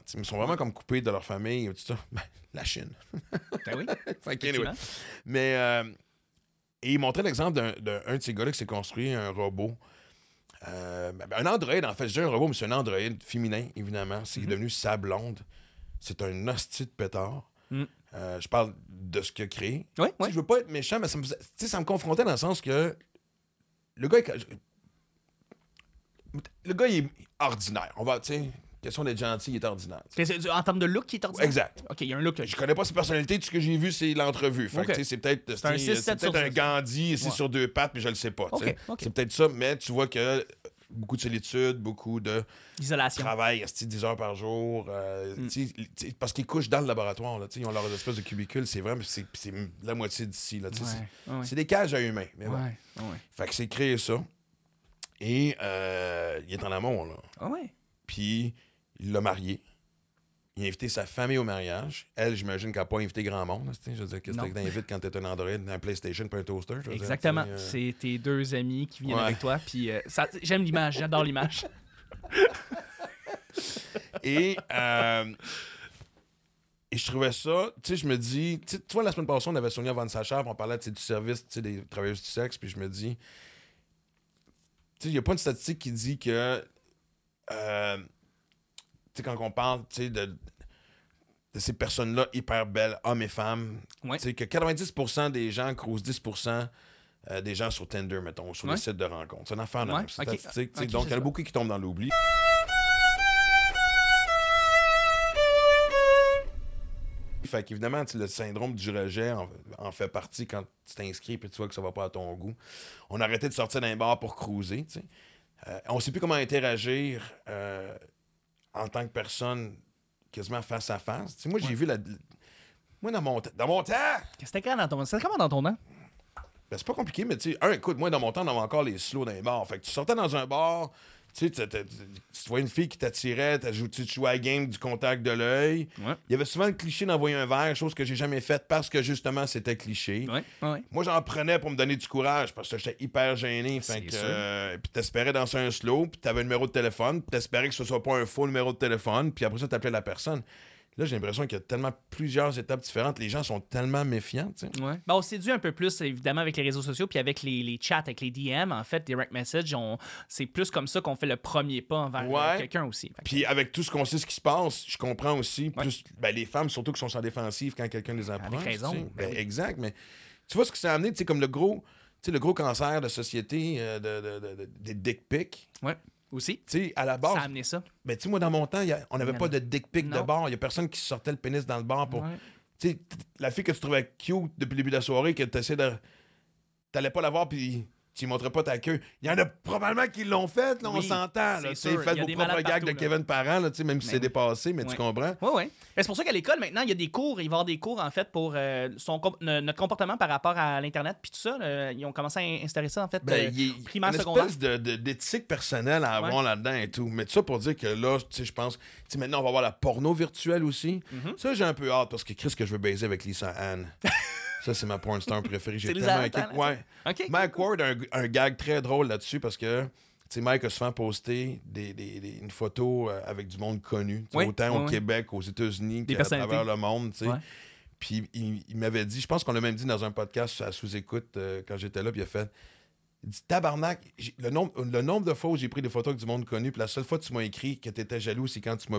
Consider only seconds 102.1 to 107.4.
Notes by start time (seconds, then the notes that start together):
102.10 E5
102.68 F#5
103.17 G5
103.74 F#5
104.27 E5
105.35 D5
105.90 C#5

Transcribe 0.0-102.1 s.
tu sais. Ils sont vraiment comme coupés de leur famille, tout ça. Ben, la Chine. Ben oui. Anyway. Mais, euh, et il montrait l'exemple d'un d'un un de ces gars-là qui s'est construit un robot. Euh, ben, un androïde, en fait, je dis un robot, mais c'est un androïde féminin, évidemment. C'est Mhm. devenu sa blonde. C'est un hostie de pétard. Mm. Euh, je parle de ce qu'il a créé. Oui, oui. Je veux pas être méchant, mais ça me, faisait- tu sais, ça me confrontait dans le sens que le gars, est- le gars, il est ordinaire. On va, tu sais, question d'être gentil, il est ordinaire. En termes de look, qui est ordinaire? Exact. Ok, il y a un look. Je connais pas sa personnalité, tout ce que j'ai vu, c'est l'entrevue. Fait c'est peut-être C'est un tu sais, 6, c'est 7 sur peut-être un 10. Gandhi ici Ouais. sur deux pattes, mais je le sais pas. C'est peut-être ça, mais tu vois que beaucoup de solitude, beaucoup de Isolation. travail, esti, 10 heures par jour. euh, Mm. sais, parce qu'ils couchent dans le laboratoire. Là, ils ont leur espèce de cubicule, c'est vrai, mais c'est la moitié d'ici. Ouais, c'est- ouais. Des cages à humains. Mais bon. Fait que c'est créé ça. Et euh, il est en amour, là. Ah ouais? Puis il l'a marié. Il a invité sa famille au mariage. Elle, j'imagine qu'elle n'a pas invité grand monde. là. Je veux dire, qu'est-ce que t'invites quand t'es un Android, un PlayStation pas un toaster? je veux dire, Exactement. euh, C'est tes deux amis qui viennent Ouais. avec toi. Puis euh, ça- j'aime l'image, j'adore l'image. Et, euh, et je trouvais ça, tu sais, je me dis, tu vois, la semaine passée, on avait Sonia Van Sacher, on parlait du service, tu sais, des travailleuses du sexe, puis je me dis, tu sais, il n'y a pas une statistique qui dit que, euh, sais, quand on parle, de, de ces personnes-là hyper belles, hommes et femmes, Ouais. tu sais, que 90% des gens crousent 10% euh, des gens sur Tinder, mettons, sur Ouais. les sites de rencontres. C'est une affaire de Ouais, statistique. donc, il y en a beaucoup qui tombent dans l'oubli.